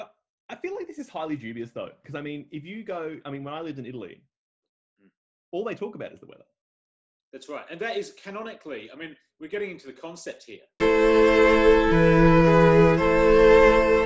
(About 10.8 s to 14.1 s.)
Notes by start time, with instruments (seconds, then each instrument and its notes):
10.80 cello A3, viola E4, violin A4 C5
11.90 cello E3, violin B4
12.45 violin G#4
12.96 cello A3, violin A4 C5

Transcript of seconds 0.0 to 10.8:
I feel like this is highly dubious though, because I mean, if you go, I mean, when I lived in Italy, Hmm. all they talk about is the weather. That's right, and that is canonically. I mean, we're getting into the concept here